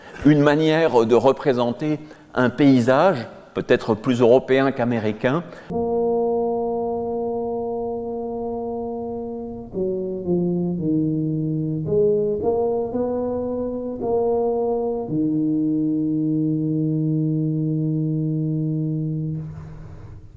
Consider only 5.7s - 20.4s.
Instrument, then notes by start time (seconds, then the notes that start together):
tuba
5.70 A#3
9.74 F#3
10.24 F3
10.78 D#3
11.86 G#3
12.42 A#3
12.92 B3
14.01 A#3
15.07 D#3